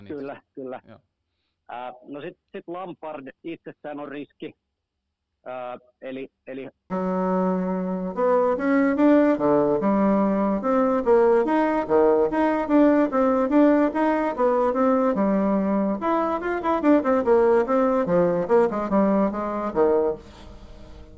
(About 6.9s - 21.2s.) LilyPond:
\new Staff \with { instrumentName = "bassoon" } { \time 4/4 \tempo 4 = 145 fis2. b4 | cis'4 d'4 d4 g4~ | g4 c'4 ais4 dis'4 | dis4 dis'4 d'4 c'4 |
d'4 dis'4 b4 c'4 | g2 e'4 f'8 e'8 | d'8 c'8 ais4 c'4 f4 | ais8 gis8 g4 gis4 dis4 | }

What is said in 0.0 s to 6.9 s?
niin? Kyllä, kyllä. Joo. Ää, no sitten sit Lampard itsessään on riski. Eli, eli